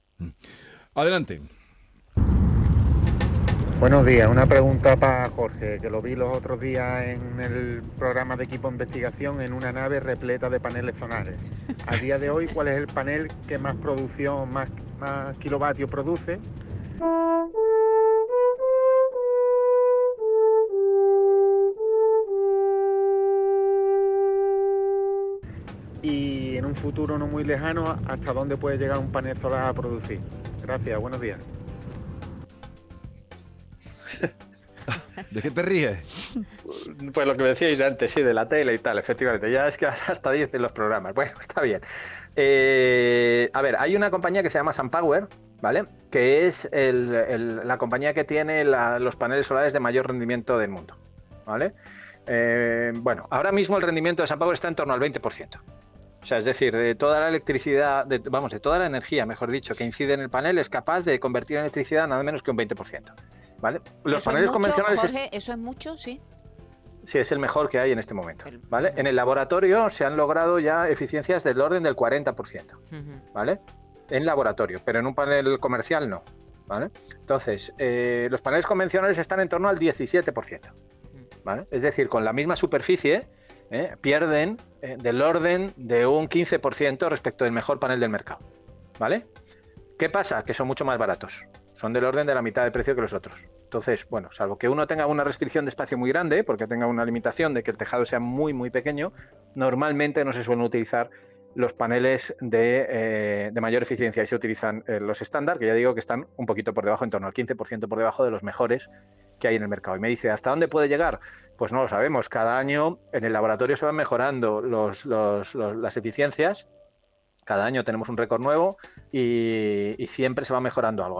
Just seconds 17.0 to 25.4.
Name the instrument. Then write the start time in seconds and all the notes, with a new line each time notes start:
horn
17.00 E4
17.54 A4
18.28 B4
18.58 C5
19.11 B4
20.17 A4
20.68 G4
21.76 A4
22.27 G4